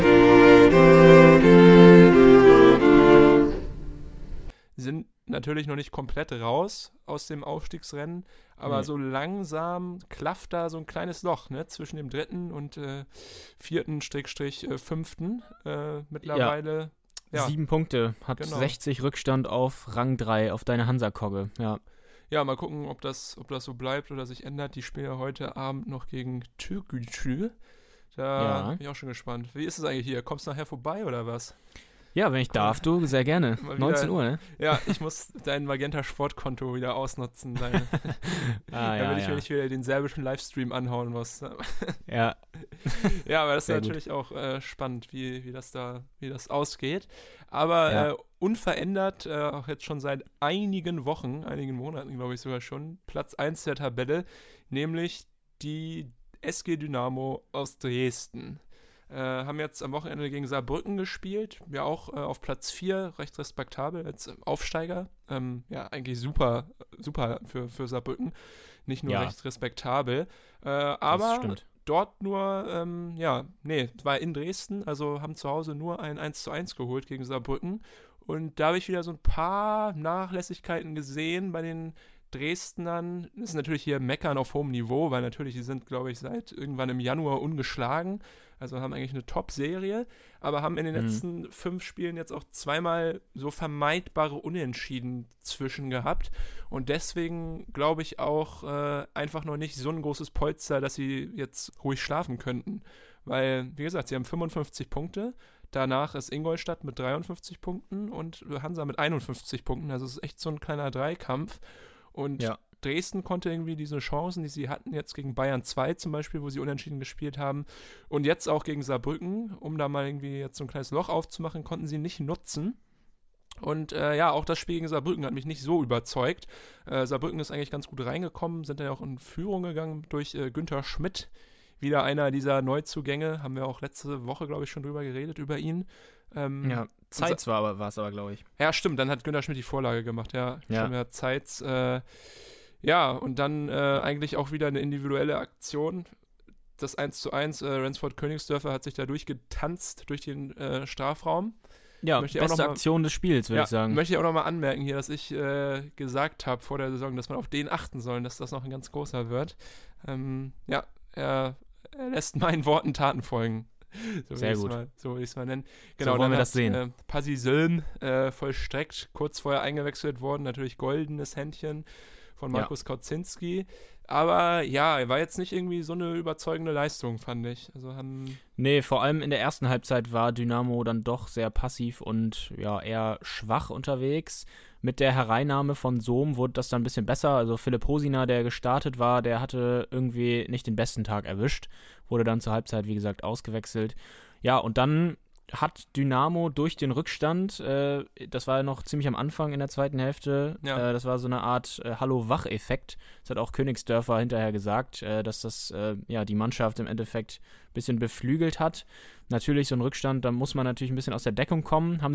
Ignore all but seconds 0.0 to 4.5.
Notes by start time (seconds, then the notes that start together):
0.00 A#2 D4 F4 A#4
0.70 E3 C4 G4 C5
1.41 F3 F4 A4
2.11 C3 G4
2.44 A#3 E4
2.80 D3 A3 D4 F4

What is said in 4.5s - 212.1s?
sind natürlich noch nicht komplett raus aus dem Aufstiegsrennen, aber Nee. so langsam klafft da so ein kleines Loch ne, zwischen dem dritten und äh, vierten, Strickstrich, äh, fünften äh, mittlerweile. Ja. Sieben Punkte, hat Genau. 60 Rückstand auf Rang 3, auf deine Hansa-Kogge. Ja. Ja, mal gucken, ob das, ob das so bleibt oder sich ändert. Die spielen ja heute Abend noch gegen Türkgücü. Da Ja. bin ich auch schon gespannt. Wie ist es eigentlich hier? Kommst du nachher vorbei oder was? Ja, wenn ich darf, du, sehr gerne. Mal wieder- 19 Uhr, ne? Ja, ich muss dein Magenta Sportkonto wieder ausnutzen. Deine, Ah, damit ja, ich, ja. wenn ich wieder den serbischen Livestream anhauen muss. ja. Ja, aber das ist Sehr gut. natürlich auch äh, spannend, wie, wie das da, wie das ausgeht. Aber Ja. äh, unverändert, äh, auch jetzt schon seit einigen Wochen, einigen Monaten, glaube ich sogar schon, Platz 1 der Tabelle, nämlich die SG Dynamo aus Dresden. Äh, haben jetzt am Wochenende gegen Saarbrücken gespielt, ja auch äh, auf Platz 4, recht respektabel als Aufsteiger. Ähm, ja, eigentlich super, super für, für Saarbrücken. Nicht nur Ja. recht respektabel. Äh, aber stimmt. dort nur, ähm, ja, nee, war in Dresden, also haben zu Hause nur ein 1 zu 1 geholt gegen Saarbrücken. Und da habe ich wieder so ein paar Nachlässigkeiten gesehen bei den Dresdnern. Das ist natürlich hier Meckern auf hohem Niveau, weil natürlich die sind, glaube ich, seit irgendwann im Januar ungeschlagen. Also haben eigentlich eine Top-Serie, aber haben in den Mhm. letzten fünf Spielen jetzt auch zweimal so vermeidbare Unentschieden zwischen gehabt. Und deswegen glaube ich auch äh, einfach noch nicht so ein großes Polster, dass sie jetzt ruhig schlafen könnten. Weil, wie gesagt, sie haben 55 Punkte. Danach ist Ingolstadt mit 53 Punkten und Hansa mit 51 Punkten. Also es ist echt so ein kleiner Dreikampf. Und Ja. Dresden konnte irgendwie diese Chancen, die sie hatten, jetzt gegen Bayern 2 zum Beispiel, wo sie unentschieden gespielt haben, und jetzt auch gegen Saarbrücken, um da mal irgendwie jetzt so ein kleines Loch aufzumachen, konnten sie nicht nutzen. Und äh, ja, auch das Spiel gegen Saarbrücken hat mich nicht so überzeugt. Äh, Saarbrücken ist eigentlich ganz gut reingekommen, sind dann auch in Führung gegangen durch äh, Günther Schmidt. Wieder einer dieser Neuzugänge, haben wir auch letzte Woche, glaube ich, schon drüber geredet, über ihn. Ähm, Ja, Zeit war aber, war es aber, glaube ich. ja, stimmt, dann hat Günter Schmidt die Vorlage gemacht, ja. Ja. Stimmt, ja, Zeit. Äh, ja, und dann äh, eigentlich auch wieder eine individuelle Aktion. Das 1 zu 1, äh, Ransford Königsdörfer hat sich da durchgetanzt durch den äh, Strafraum. Ja, Möchte beste mal- Aktion des Spiels, würde ja, ich sagen. möchte ich auch nochmal anmerken hier, dass ich äh, gesagt habe vor der Saison, dass man auf den achten soll, dass das noch ein ganz großer wird. Ähm, ja, er lässt meinen Worten Taten folgen. So Sehr gut. Mal, so will ich es mal nennen. Genau, wollen dann wir hat, das sehen. Äh, Pasi Sölm äh, vollstreckt, kurz vorher eingewechselt worden, natürlich goldenes Händchen von Ja. Markus Kautzinski. Aber ja, er war jetzt nicht irgendwie so eine überzeugende Leistung, fand ich. Also haben Nee, vor allem in der ersten Halbzeit war Dynamo dann doch sehr passiv und ja, eher schwach unterwegs. Mit der Hereinnahme von Sohm wurde das dann ein bisschen besser. Also Philipp Hosina, der gestartet war, der hatte irgendwie nicht den besten Tag erwischt. Wurde dann zur Halbzeit, wie gesagt, ausgewechselt. Ja, und dann hat Dynamo durch den Rückstand, äh, das war ja noch ziemlich am Anfang in der zweiten Hälfte, Ja. äh, das war so eine Art äh, Hallo-Wach-Effekt. Das hat auch Königsdörfer hinterher gesagt, äh, dass das äh, ja die Mannschaft im Endeffekt ein bisschen beflügelt hat. Natürlich, so ein Rückstand, da muss man natürlich ein bisschen aus der Deckung kommen, haben